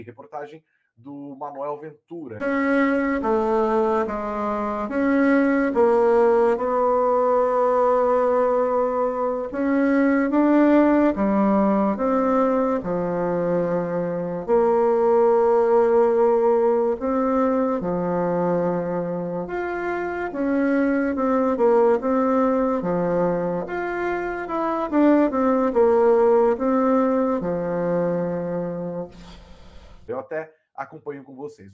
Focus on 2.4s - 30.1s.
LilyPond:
\new Staff \with { instrumentName = "bassoon" } { \time 4/4 \tempo 4 = 72 cis'4 a4 gis4 cis'4 | ais4 b2.~ | b8 cis'4 d'4 g4 c'8~ | c'8 f2 ais4.~ |
ais4. c'4 f4.~ | f8 f'4 cis'4 c'8 ais8 c'8~ | c'8 f4 f'4 e'8 d'8 c'8 | ais4 c'4 f2 | }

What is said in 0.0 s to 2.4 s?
Reportagem do Manuel Ventura.